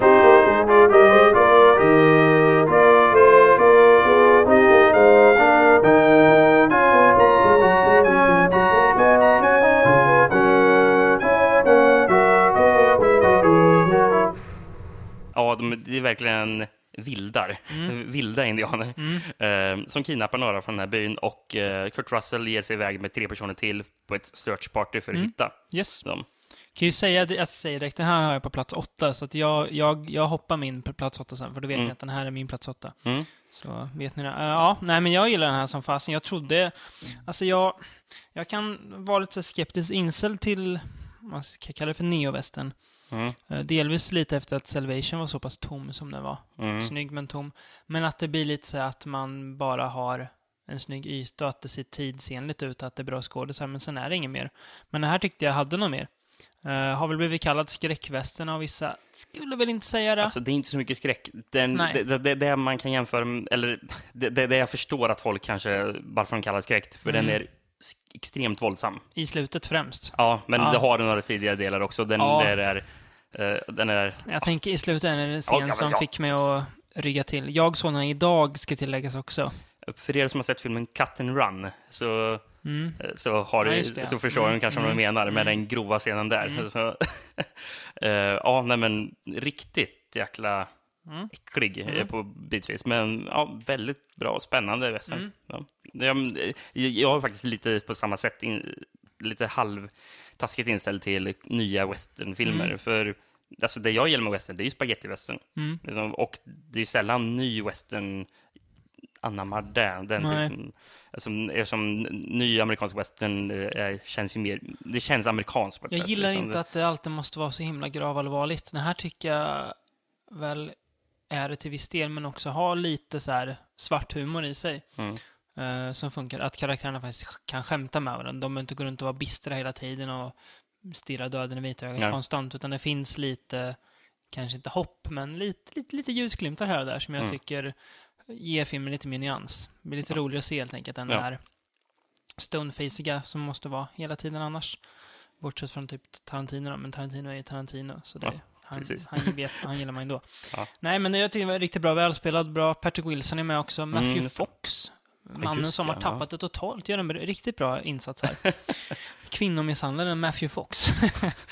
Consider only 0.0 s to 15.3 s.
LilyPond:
<<
  \new Staff \with { instrumentName = "trumpet" } { \time 4/4 \tempo 4 = 134 c''4. d''8 dis''4 d''4 | dis''2 d''4 c''4 | d''2 dis''4 f''4~ | f''4 g''2 gis''4 |
ais''2 gis''4 ais''4 | gis''8 ais''8 gis''2 fis''4~ | fis''4 gis''4 fis''4 e''4 | dis''4 e''8 dis''8 cis''2 | }
  \new Staff \with { instrumentName = "horn" } { \time 4/4 g'4 gis'4 ais'8 c''8 ais'4~ | ais'2. c''4 | ais'4 gis'4 g'4 c''4 | ais'2. cis''4~ |
cis''1 | dis''4 cis''4. b'8 ais'4~ | ais'4 cis''2 ais'4 | b'2. ais'4 | }
  \new Staff \with { instrumentName = "trombone" } { \time 4/4 dis'4. f'8 g'4 f'4 | g'2 f'2~ | f'2 dis'2 | d'4 dis'2 f'4~ |
f'4 fis'4 cis'4 fis'4~ | fis'4. dis'8 f'4 cis'4~ | cis'4 e'4 cis'4 fis'4~ | fis'4 e'8 fis'8 gis'4 fis'8 e'8 | }
  \new Staff \with { instrumentName = "tuba" } { \time 4/4 c'8 ais8 gis4 g8 gis8 ais4 | dis2 ais4 a4 | ais4 b4 c'8 ais8 gis4 | ais4 dis4 dis'4 cis'8 b8 |
ais8 gis8 fis8 gis8 fis8 f8 fis8 ais8 | b4 cis'4 cis4 fis4~ | fis4 cis'4 ais4 fis4 | b8 ais8 gis8 fis8 e4 fis4 | }
>>